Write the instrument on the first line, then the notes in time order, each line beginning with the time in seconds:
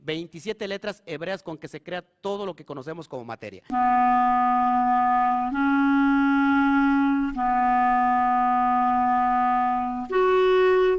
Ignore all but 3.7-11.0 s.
clarinet
3.70 B3
5.51 C#4
7.34 B3
10.10 F#4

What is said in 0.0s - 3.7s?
27 letras hebreas con que se crea todo lo que conocemos como materia.